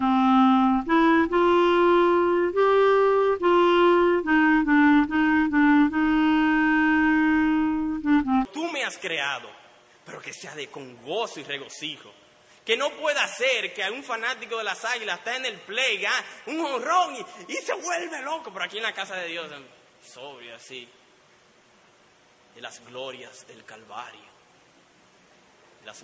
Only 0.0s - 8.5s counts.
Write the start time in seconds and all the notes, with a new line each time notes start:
0.00 C4
0.86 E4
1.29 F4
2.53 G4
3.39 F4
4.23 D#4
4.64 D4
5.07 D#4
5.49 D4
5.89 D#4
8.01 D4
8.23 C4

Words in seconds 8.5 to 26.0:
tú me has creado, pero que sea de con gozo y regocijo. Que no pueda ser que un fanático de las águilas está en el play, ah, un honrón y, se vuelve loco. Pero aquí en la casa de Dios, sobrio así, de las glorias del Calvario, las